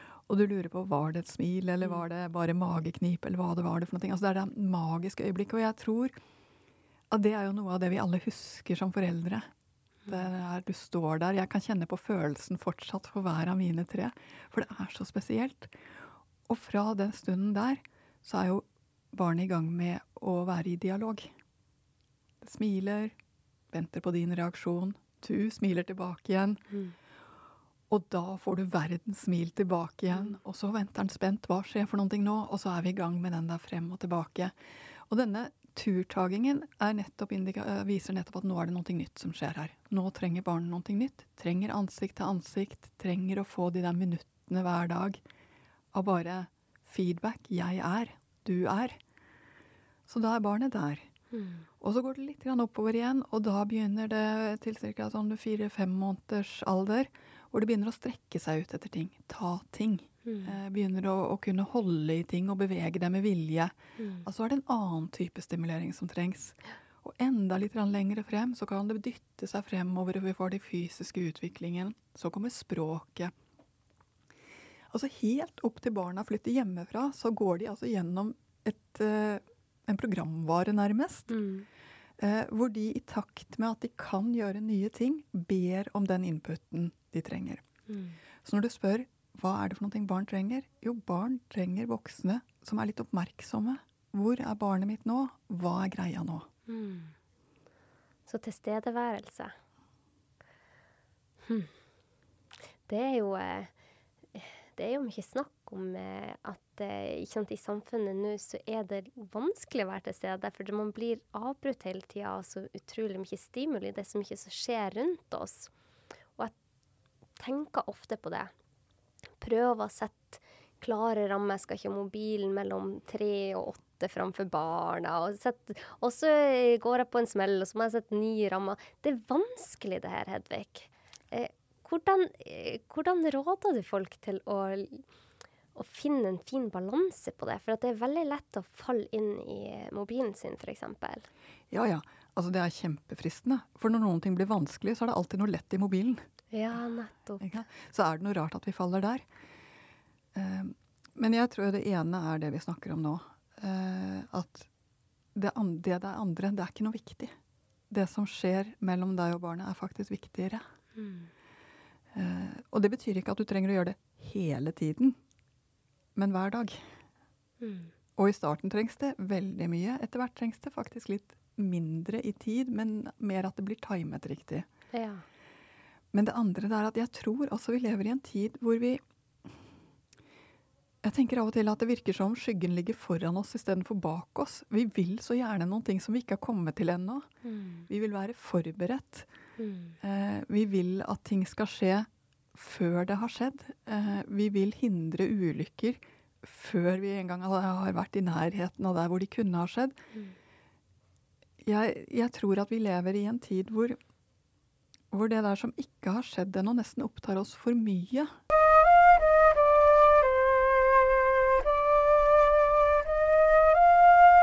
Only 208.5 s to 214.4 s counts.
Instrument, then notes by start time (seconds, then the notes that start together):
flute
208.50 D#5
208.83 F5
209.18 D#5
209.55 D5
210.22 C5
211.64 D5
213.04 D#5
213.74 F5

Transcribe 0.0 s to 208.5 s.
Og du lurer på var det et smil, eller var det bare mageknip, eller hva det var det for noe. Altså, det er det magiske øyeblikket. Og jeg tror at det er jo noe av det vi alle husker som foreldre. Det er, du står der. Jeg kan kjenne på følelsen fortsatt for hver av mine tre. For det er så spesielt. Og fra den stunden der så er jo barnet i gang med å være i dialog. Det smiler, venter på din reaksjon. Du smiler tilbake igjen. Mm. Og da får du verdens smil tilbake igjen. Og så venter han spent. Hva skjer for noe nå? Og så er vi i gang med den der frem og tilbake. Og denne turtagingen nettopp viser nettopp at nå er det noe nytt som skjer her. Nå trenger barnet noe nytt. Trenger ansikt til ansikt. Trenger å få de der minuttene hver dag av bare feedback. Jeg er. Du er. Så da er barnet der. Mm. Og så går det litt oppover igjen, og da begynner det til ca. sånn fire-fem måneders alder, hvor det begynner å strekke seg ut etter ting. Ta ting. Mm. Eh, begynner å, å, kunne holde i ting og bevege deg med vilje. Mm. Altså er det en annen type stimulering som trengs. Og enda litt lenger frem så kan det dytte seg fremover, og vi får den fysiske utviklingen. Så kommer språket. Altså helt opp til barna flytter hjemmefra, så går de altså gjennom et, uh, en programvare, nærmest. Mm. Uh, hvor de i takt med at de kan gjøre nye ting, ber om den inputen de trenger. Mm. Så når du spør hva er det for noe barn trenger? Jo, barn trenger voksne som er litt oppmerksomme. Hvor er barnet mitt nå? Hva er greia nå? Mm. Så tilstedeværelse. Hm. Det er jo eh, Det er jo mye snakk om eh, at eh, sant, i samfunnet nå så er det vanskelig å være til stede, for man blir avbrutt hele tida av så utrolig mye stimuli. Det er så mye som skjer rundt oss. Og jeg tenker ofte på det Prøver å sette klare rammer. Jeg skal ikke ha mobilen mellom tre og åtte framfor barna. Og, sette, og, så går jeg på en smell, og så må jeg sette nye rammer. Det er vanskelig det her, Hedvig. Eh, hvordan, eh, hvordan, råder du folk til å, å finne en fin balanse på det? For det er veldig lett å falle inn i mobilen sin, f.eks. Ja, ja. Altså, det er kjempefristende. For når noen ting blir vanskelig, så er det alltid noe lett i mobilen. Ja, nettopp. Så er det noe rart at vi faller der. Uh, men jeg tror det ene er det vi snakker om nå. Uh, at det, det, er andre, det er ikke noe viktig. Det som skjer mellom deg og barnet, er faktisk viktigere. Mm. Uh, og det betyr ikke at du trenger å gjøre det hele tiden, men hver dag. Mm. Og i starten trengs det veldig mye. Etter hvert trengs det faktisk litt mindre i tid, men mer at det blir timet riktig. Ja. Men det andre er at jeg tror også vi lever i en tid hvor vi Jeg tenker av og til at det virker som skyggen ligger foran oss istedenfor bak oss. Vi vil så gjerne noen ting som vi ikke har kommet til ennå. Mm. Vi vil være forberedt. Mm. Eh, vi vil at ting skal skje før det har skjedd. Eh, vi vil hindre ulykker før vi en gang har vært i nærheten av der hvor de kunne ha skjedd. Mm. Jeg, jeg tror at vi lever i en tid hvor hvor det der som ikke har skjedd ennå, nesten opptar oss for mye.